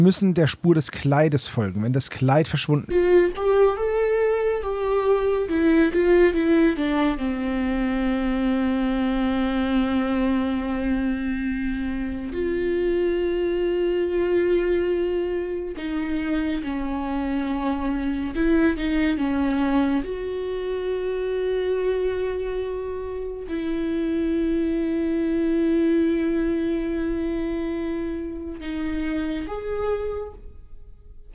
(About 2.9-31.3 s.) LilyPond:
\new Staff \with { instrumentName = "viola" } { \time 4/4 \tempo 4 = 70 f'8 g'8 a'4 g'4 e'8 f'8 | e'8 d'8 c'2.~ | c'2. f'4~ | f'2. dis'4 |
cis'2 e'8 dis'8 cis'4 | fis'1 | e'1~ | e'2 dis'4 gis'4 | }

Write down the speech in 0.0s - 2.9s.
müssen der Spur des Kleides folgen. Wenn das Kleid verschwunden